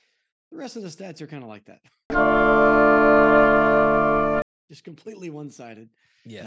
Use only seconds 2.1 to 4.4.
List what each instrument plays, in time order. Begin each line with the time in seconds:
2.10 bassoon D3, clarinet A3, oboe F4, flute D5